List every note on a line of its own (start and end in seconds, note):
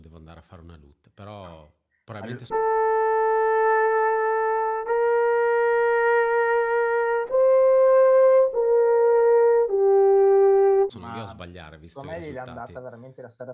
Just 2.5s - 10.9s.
2.51 4.86 A4
4.86 7.26 A#4
7.30 8.50 C5
8.53 9.68 A#4
9.68 10.88 G4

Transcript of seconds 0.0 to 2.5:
devo andare a fare una loot, però probabilmente